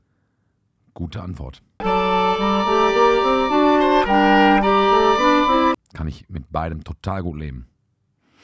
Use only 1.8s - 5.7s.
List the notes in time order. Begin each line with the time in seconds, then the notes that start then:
1.80 F#3 A4 D5 A5
2.37 G3 A#5
2.64 A3 G4
2.93 A#3
3.22 C4
3.48 D4 F#4 A5
3.80 C5
4.04 G3 D4 A#4 G5
4.61 G4 D5 A#5
4.90 A3
5.15 B3 D4 B5
5.46 C4 E4